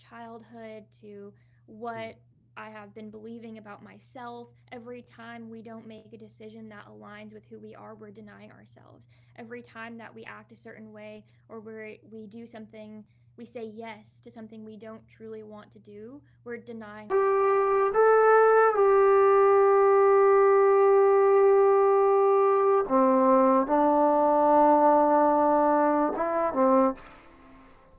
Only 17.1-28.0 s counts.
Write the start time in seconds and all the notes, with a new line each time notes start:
17.10 G4
17.93 A4
18.74 G4
22.88 C4
23.66 D4
26.16 E4
26.53 C4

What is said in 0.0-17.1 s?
childhood to what I have been believing about myself. Every time we don't make a decision that aligns with who we are, we're denying ourselves. Every time that we act a certain way or we we do something, we say yes to something we don't truly want to do, we're denying